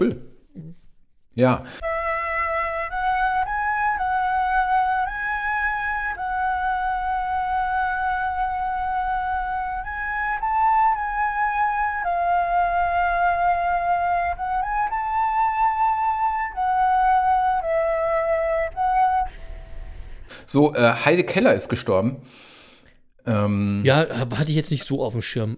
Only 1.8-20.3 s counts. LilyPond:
\new Staff \with { instrumentName = "flute" } { \time 4/4 \tempo 4 = 110 e''2 fis''4 gis''4 | fis''2 gis''2 | fis''1~ | fis''2~ fis''8. gis''4 a''16~ |
a''8. gis''2 f''4~ f''16~ | f''2. fis''8 gis''8 | a''2. fis''4~ | fis''4 e''2 fis''4 | }